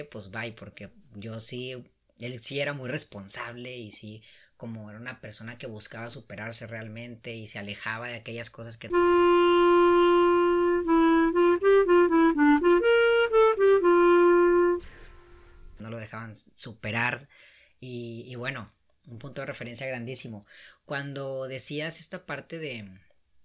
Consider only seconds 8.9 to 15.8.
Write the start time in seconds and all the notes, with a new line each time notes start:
8.90 F4
10.84 E4
11.32 F4
11.61 G4
11.85 F4
12.08 E4
12.34 D4
12.60 F4
12.80 A#4
13.30 A4
13.57 G4
13.80 F4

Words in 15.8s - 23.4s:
no lo dejaban superar y, y bueno, un punto de referencia grandísimo. Cuando decías esta parte de,